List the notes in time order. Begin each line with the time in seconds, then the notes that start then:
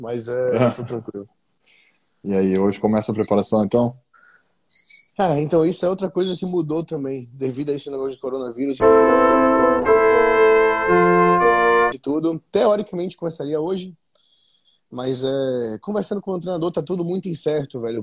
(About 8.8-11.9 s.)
8.80 A3 C4 E4 A4
9.08 B3
9.31 C4
9.59 B3
9.84 A3 E4 A4 C5
10.11 A#3
10.36 A3
10.87 F3 F4
11.39 A#3 A#4 D5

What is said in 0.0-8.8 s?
Mas é, tô tranquilo. E aí, hoje começa a preparação então? Ah, então isso é outra coisa que mudou também, devido a esse negócio de coronavírus